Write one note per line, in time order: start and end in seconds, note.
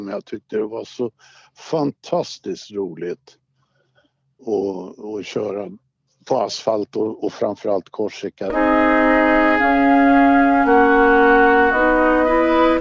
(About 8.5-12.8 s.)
8.50 9.59 C4
8.50 9.58 D#4
8.50 10.66 G#4
8.50 9.57 D#5
9.58 11.73 C#4
9.58 10.65 C#4
9.58 10.65 F5
10.65 11.72 A#3
10.65 12.25 F#4
10.65 11.71 F#5
11.71 12.79 B3
11.71 12.27 D#4
11.71 12.78 D#5
12.25 12.80 E4
12.25 12.78 B4